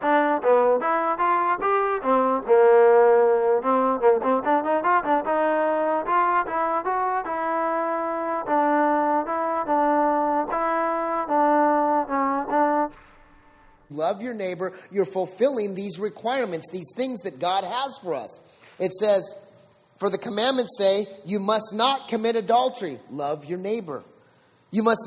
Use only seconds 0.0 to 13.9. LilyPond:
\new Staff \with { instrumentName = "trombone" } { \time 4/4 \tempo 4 = 149 d'4 b4 e'4 f'4 | g'4 c'4 ais2~ | ais4 c'4 ais8 c'8 d'8 dis'8 | f'8 d'8 dis'2 f'4 |
e'4 fis'4 e'2~ | e'4 d'2 e'4 | d'2 e'2 | d'2 cis'4 d'4 | }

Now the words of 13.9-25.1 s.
love your neighbor, you're fulfilling these requirements, these things that God has for us. It says, for the commandments say, you must not commit adultery. Love your neighbor. You must